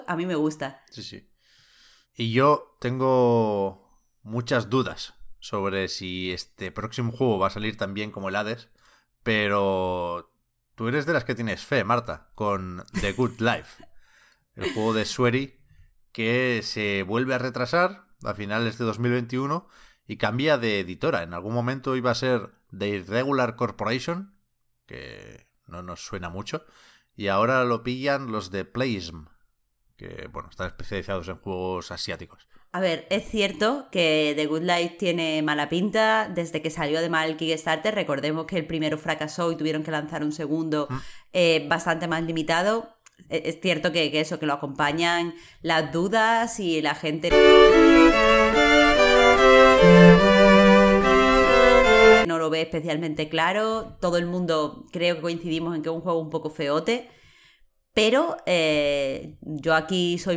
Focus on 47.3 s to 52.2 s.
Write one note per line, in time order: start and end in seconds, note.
47.30 47.68 D4
47.30 47.73 F#4
47.30 47.91 A4
47.30 47.71 D5
47.71 48.11 C#4
47.71 48.13 E4
47.71 48.54 E5
47.92 48.11 B4
48.11 48.53 A3
48.11 48.95 A4
48.11 48.52 C#5
48.54 48.95 D4
48.54 49.36 D5
48.54 48.95 F5
48.96 49.37 B3
48.96 49.78 G4
48.96 49.16 G5
49.16 49.36 F5
49.36 49.79 C4
49.36 50.17 C5
49.36 49.77 E5
49.77 50.18 F3
49.77 50.19 A4
49.77 51.01 D5
50.17 51.01 G3
50.17 51.85 G4
50.17 51.00 B4
51.02 51.43 C4
51.02 52.25 C5
51.02 51.83 E5
51.48 51.84 B3
51.83 52.25 A3
51.83 52.25 A4
51.83 52.24 F5